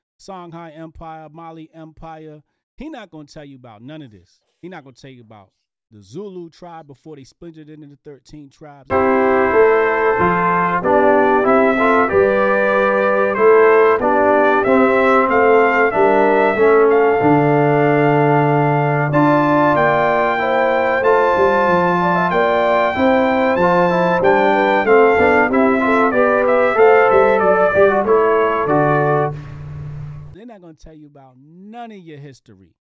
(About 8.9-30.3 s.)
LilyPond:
<<
  \new Staff \with { instrumentName = "trumpet" } { \time 4/4 \tempo 4 = 94 c''2. d''4 | e''4 d''2 c''4 | d''4 e''4 f''4 e''4~ | e''8 f''2.~ f''8 |
a''4 g''2 a''4~ | a''4 g''2 a''4 | g''4 f''4 e''4 d''8 e''8 | f''8 e''8 d''4 cis''4 d''4 | }
  \new Staff \with { instrumentName = "horn" } { \time 4/4 g'4 a'2 g'4~ | g'8 a'8 b'2 a'4 | g'2 a'4 ais'4 | a'1 |
d''2 c''2~ | c''8 d''16 e''16 d''4 c''2~ | c''8 b'8 a'4 g'8 a'8 b'4 | c''4 d''4 a'2 | }
  \new Staff \with { instrumentName = "trombone" } { \time 4/4 e'2 f'4 d'4 | e'8 f'8 g'2 e'4 | d'4 c'2 d'4 | cis'4 d'2. |
f'2 e'4 f'4~ | f'2 e'4 f'8 e'8 | d'4 c'8 d'8 e'8 f'8 g'4 | a'4. g'16 fis'16 e'4 fis'4 | }
  \new Staff \with { instrumentName = "tuba" } { \time 4/4 c'4 a4 f4 b4 | c'4 g2 a4 | b4 c'4 a4 g4 | a4 d2. |
d'4 ais2 a8 g8 | f4 ais4 c'4 f4 | g4 a8 b8 c'4 b4 | a8 g8 fis8 g8 a4 d4 | }
>>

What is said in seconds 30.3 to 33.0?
They're not gonna tell you about none of your history.